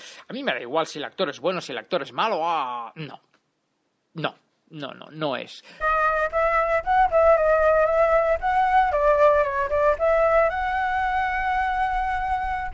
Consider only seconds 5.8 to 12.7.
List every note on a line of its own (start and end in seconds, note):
5.80 6.30 D#5
6.31 6.83 E5
6.84 7.10 F#5
7.10 7.36 E5
7.37 7.86 D#5
7.86 8.38 E5
8.40 8.92 F#5
8.92 9.43 D5
9.43 9.69 C#5
9.69 9.95 D5
9.98 10.49 E5
10.49 12.71 F#5